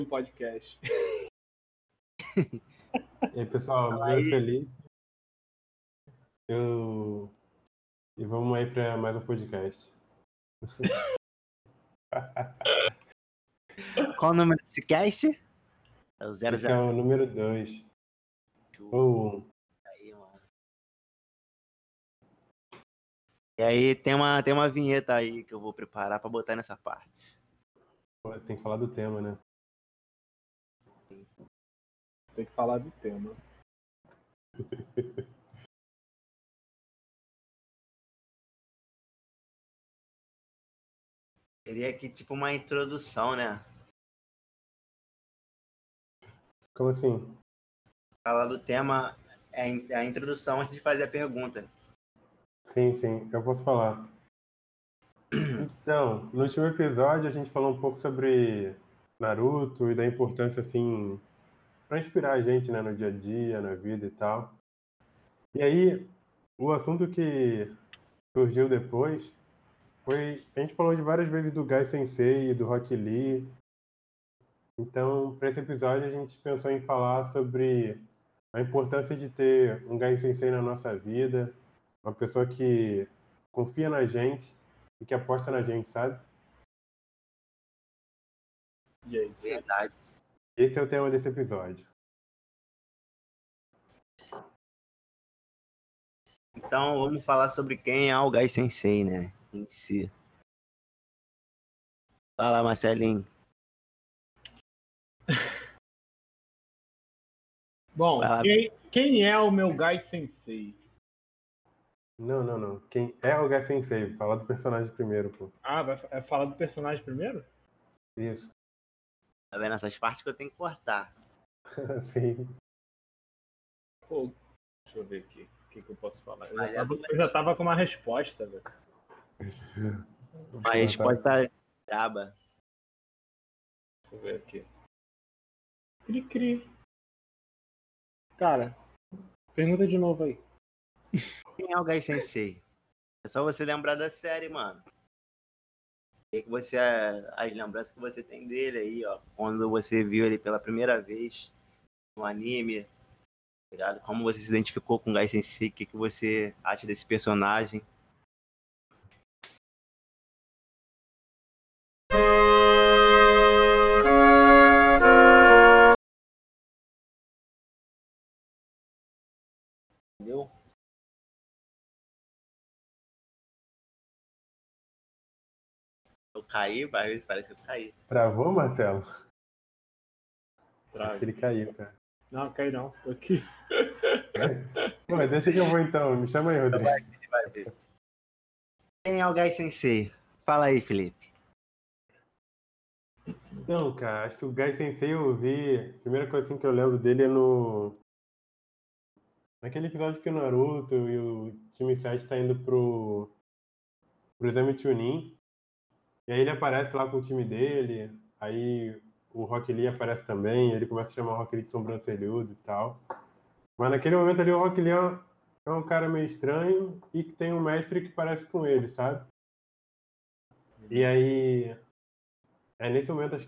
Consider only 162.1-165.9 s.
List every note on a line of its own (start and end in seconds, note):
162.10 164.03 G#3
162.10 165.00 G#4
162.10 164.03 C5
162.10 164.03 D#5
164.03 165.00 C#4
164.03 164.99 C#5
164.03 165.00 F5
164.99 165.47 C4
164.99 165.95 F4
164.99 165.95 A#4
164.99 165.95 C#5
165.47 165.95 A#3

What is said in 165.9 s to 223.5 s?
Entendeu? Eu caí, às vezes parece que eu caí. Travou, Marcelo? Trave. Acho que ele caiu, cara. Não, cai não. Tô aqui. Pô, deixa que eu vou então. Me chama aí, Rodrigo. Ele vai ver. Quem é o Gai Sensei? Fala aí, Felipe. Então, cara, acho que o Gai Sensei eu vi. A primeira coisa assim que eu lembro dele é no. Naquele episódio que o Naruto e o time 7 tá indo pro. pro exame Chunin. E aí ele aparece lá com o time dele. Aí o Rock Lee aparece também. Ele começa a chamar o Rock Lee de sobrancelhudo e tal. Mas naquele momento ali o Rock Lee é um cara meio estranho e que tem um mestre que parece com ele, sabe? E aí é nesse momento acho